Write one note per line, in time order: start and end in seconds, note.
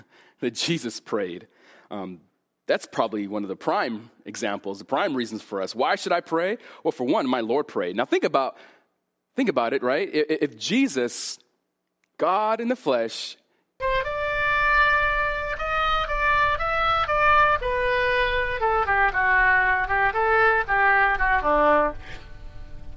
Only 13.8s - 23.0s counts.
13.80 14.04 C5
14.04 15.56 D5
15.58 16.07 D#5
16.07 16.58 D5
16.58 17.07 E5
17.07 17.58 D5
17.61 18.60 B4
18.60 18.85 A4
18.86 19.11 G4
19.13 19.87 F#4
19.87 20.13 G4
20.13 20.64 A4
20.67 21.18 G4
21.18 21.42 F#4
21.42 21.93 D4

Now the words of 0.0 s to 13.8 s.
that Jesus prayed. Um, that's probably one of the prime examples, the prime reasons for us. Why should I pray? Well, for one, my Lord prayed. Now think about, think about it, right? If Jesus, God in the flesh,